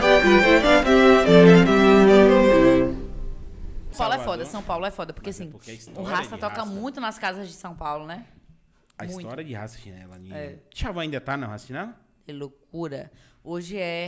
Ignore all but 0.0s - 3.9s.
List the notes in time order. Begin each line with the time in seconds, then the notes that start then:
0.00 B3 G4 D5 G5
0.22 G3 F4 B4
0.42 A3 E4 C5
0.59 B3 D4 D5 F5
0.82 C4 G4 E5
1.25 F3 A4 D5
1.46 E5
1.54 F5
1.65 G3 G4 E5
2.07 B3 D5
2.28 C5
2.51 C3 E4